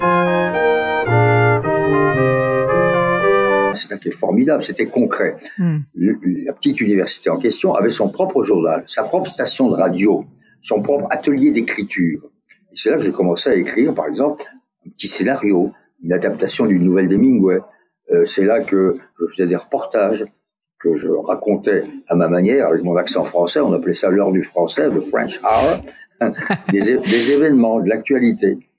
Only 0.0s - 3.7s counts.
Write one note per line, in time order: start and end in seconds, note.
0.00 0.52 F3
0.00 0.25 F4
0.00 0.53 C5
0.00 0.52 G#5
0.25 1.06 D#4
0.52 1.05 A#3
0.52 1.08 A#4
0.52 1.05 G5
1.05 1.59 A#2
1.05 1.62 D4
1.05 1.61 G#4
1.05 1.59 F5
1.62 1.84 D#3
1.62 1.90 D#4
1.62 2.15 G4
1.62 2.68 D#5
1.84 2.11 D3
1.92 2.16 F4
2.12 2.66 C3
2.12 2.67 G4
2.12 3.21 C5
2.67 3.21 F3
2.67 2.93 G#4
2.67 3.73 D5
2.93 3.19 F4
3.21 3.73 G3
3.21 3.47 G4
3.21 3.73 B4
3.47 3.73 D4